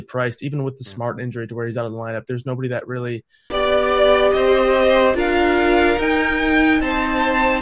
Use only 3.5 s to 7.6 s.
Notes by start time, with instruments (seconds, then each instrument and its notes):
3.50 cello B3, viola G4, violin D5
4.31 cello C4, violin C5 D#5
5.14 cello D4, viola F4, violin A#4 F5
5.98 cello D#4, viola D#4, violin G5
6.80 cello C4, violin C5 A5